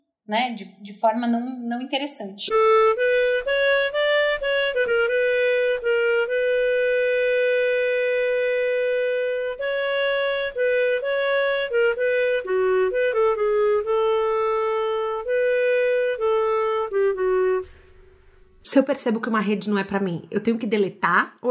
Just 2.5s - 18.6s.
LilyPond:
\new Staff \with { instrumentName = "clarinet" } { \time 4/4 \tempo 4 = 127 a'4 b'4 cis''4 d''4 | cis''8. b'16 ais'8 b'4. ais'4 | b'1~ | b'2. cis''4~ |
cis''4 b'4 cis''4. ais'8 | b'4 fis'4 b'8 a'8 gis'4 | a'2. b'4~ | b'4 a'4. g'8 fis'4 | }